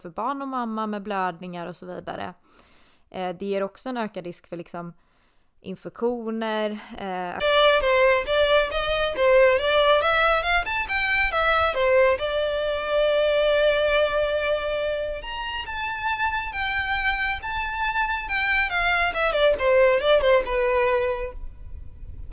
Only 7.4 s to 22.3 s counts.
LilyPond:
\new Staff \with { instrumentName = "violin" } { \time 4/4 \tempo 4 = 138 d''4 c''4 d''4 dis''4 | c''4 d''4 e''4 f''8 a''8 | g''4 e''4 c''4 d''4~ | d''1~ |
d''2 ais''4 a''4~ | a''4 g''2 a''4~ | a''4 g''4 f''4 e''8 d''8 | c''4 d''8 c''8 b'2 | }